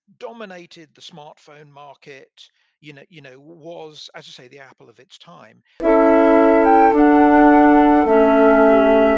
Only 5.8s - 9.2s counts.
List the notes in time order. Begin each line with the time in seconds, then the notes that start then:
5.80 C#4 E4 A4 E5
6.64 G5
6.92 D4 F#5
8.05 A3 C#4 E5
8.64 G4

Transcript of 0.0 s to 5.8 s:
dominated the smartphone market you know you know was as i say the apple of its time